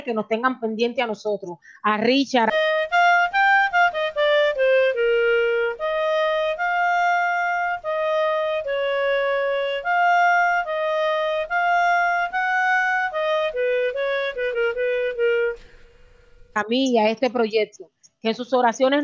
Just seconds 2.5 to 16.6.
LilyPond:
\new Staff \with { instrumentName = "clarinet" } { \time 4/4 \tempo 4 = 147 dis''4 f''4 g''4 f''8 dis''8 | d''4 c''4 ais'2 | dis''2 f''2~ | f''4 dis''2 cis''4~ |
cis''2 f''2 | dis''2 f''2 | fis''2 dis''4 b'4 | cis''4 b'8 ais'8 b'4 ais'4 | }